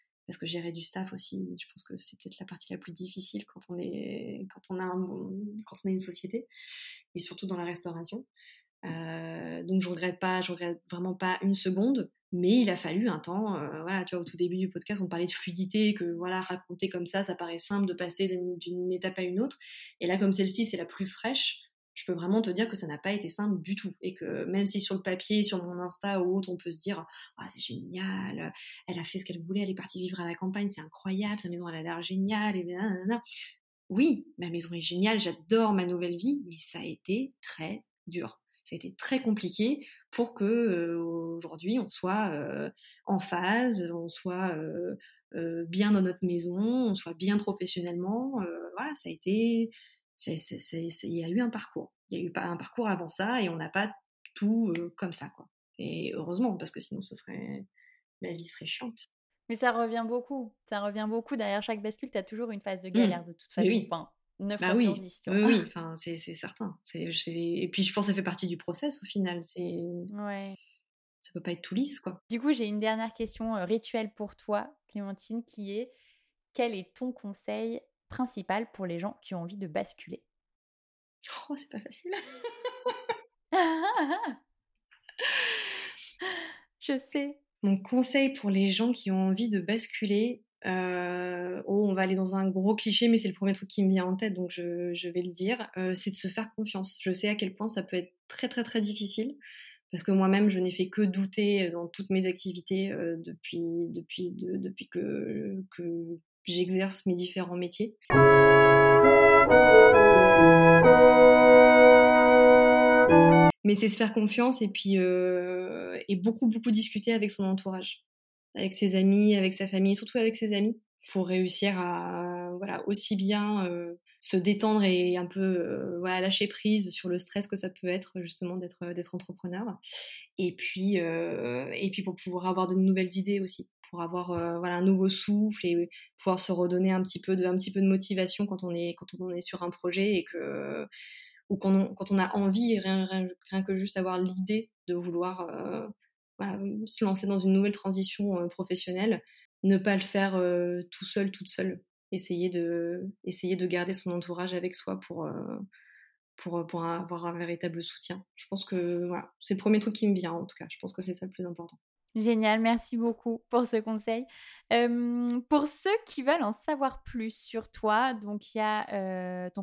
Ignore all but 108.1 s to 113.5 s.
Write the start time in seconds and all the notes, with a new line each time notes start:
108.10 C#3 E4 G#4 C#5
109.02 C#4 E5
109.46 B3 D#4 B4 F#5
109.69 A3
109.92 G#3 E4 G#5
110.13 F#3
110.37 E3
110.83 B3 D#4 F#5
113.08 E3 D4 G#5
113.31 F#5